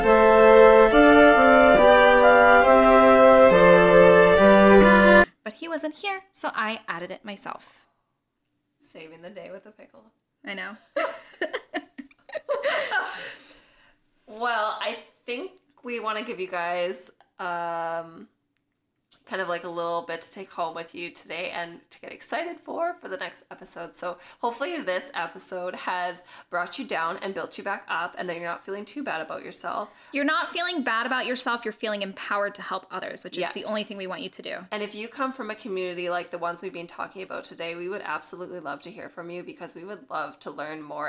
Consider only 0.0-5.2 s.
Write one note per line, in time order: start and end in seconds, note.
0.00 0.90 A3
0.00 1.74 A4
0.00 0.90 C5
0.00 0.92 E5
0.91 1.35 D4
0.91 2.61 D5
0.91 1.79 F5
1.35 1.76 C4
1.76 2.63 B3
1.76 3.50 G4
1.76 2.22 G5
2.22 2.65 F5
2.61 3.50 C4
2.61 4.35 C5
2.61 3.52 E5
3.50 4.37 F3
3.50 4.37 A4
3.50 5.24 D5
4.37 5.24 G3
4.37 4.80 G4
4.37 5.24 B4
4.83 5.24 F4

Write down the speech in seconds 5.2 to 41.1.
but he wasn't here so i added it myself Saving the day with a pickle. i know Well, I think we want to give you guys um, kind of like a little bit to take home with you today and to get excited for for the next episode. So hopefully this episode has brought you down and built you back up, and then you're not feeling too bad about yourself. You're not feeling bad about yourself. You're feeling empowered to help others, which is Yeah. the only thing we want you to do. And if you come from a community like the ones we've been talking about today, we would absolutely love to hear from you because we would love to learn more